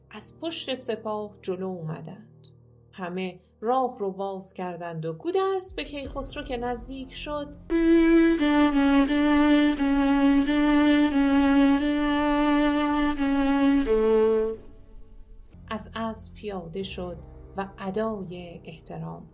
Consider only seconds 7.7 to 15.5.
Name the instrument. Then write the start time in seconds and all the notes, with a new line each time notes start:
viola
7.70 E4
8.38 D4
8.72 C#4
9.08 D4
9.77 C#4
10.46 D4
11.11 C#4
11.79 D4
13.16 C#4
13.85 A3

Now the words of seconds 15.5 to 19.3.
از اسب پیاده شد و ادای احترام